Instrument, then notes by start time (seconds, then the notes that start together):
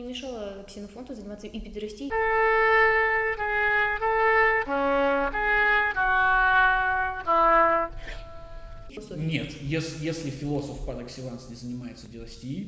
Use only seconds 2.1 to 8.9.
oboe
2.10 A4
3.37 G#4
4.00 A4
4.66 C#4
5.32 G#4
5.94 F#4
7.25 E4